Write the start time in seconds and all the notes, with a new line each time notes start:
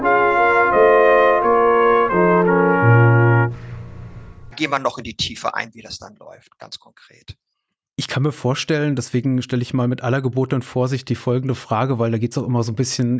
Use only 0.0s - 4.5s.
0.00 C#4 F4 G#4 F5
0.36 A#4
0.70 A3 C5 D#5
1.41 A#3 A#4 C#5
2.08 F3 D#4 A4 C5
2.46 C#4 A#4
2.81 A#2 F4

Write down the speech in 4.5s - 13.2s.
gehen wir noch in die Tiefe ein, wie das dann läuft, ganz konkret. Ich kann mir vorstellen, deswegen stelle ich mal mit aller gebotenen Vorsicht die folgende Frage, weil da geht es auch immer so ein bisschen